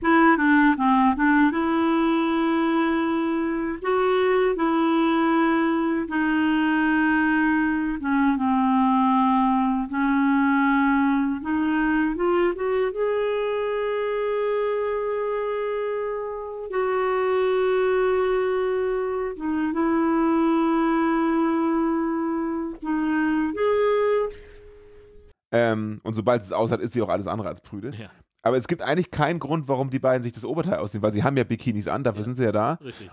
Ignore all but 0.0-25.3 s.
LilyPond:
\new Staff \with { instrumentName = "clarinet" } { \time 4/4 \tempo 4 = 79 e'8 d'8 c'8 d'8 e'2~ | e'4 fis'4 e'2 | dis'2~ dis'8 cis'8 c'4~ | c'4 cis'2 dis'4 |
f'8 fis'8 gis'2.~ | gis'2 fis'2~ | fis'4. dis'8 e'2~ | e'2 dis'4 gis'4 | }